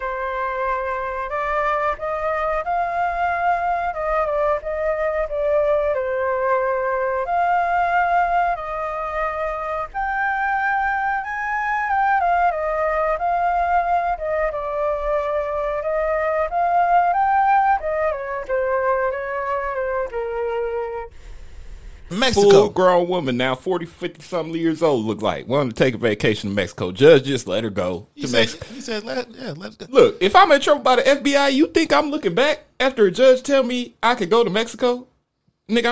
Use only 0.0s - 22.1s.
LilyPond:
\new Staff \with { instrumentName = "flute" } { \time 4/4 \tempo 4 = 91 c''2 d''4 dis''4 | f''2 dis''8 d''8 dis''4 | d''4 c''2 f''4~ | f''4 dis''2 g''4~ |
g''4 gis''4 g''8 f''8 dis''4 | f''4. dis''8 d''2 | dis''4 f''4 g''4 dis''8 cis''8 | c''4 cis''4 c''8 ais'4. | }